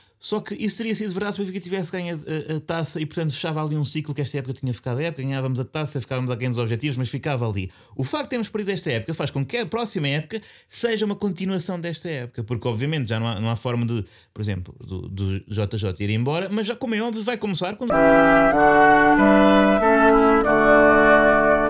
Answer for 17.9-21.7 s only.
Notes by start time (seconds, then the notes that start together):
17.90 E3 C#4 G4 E5
18.50 D3 D4 F#4 F#5
19.17 G3 B4 E5
19.79 A3 C#4 A4
20.12 E4
20.42 D3 A3 F#4 D5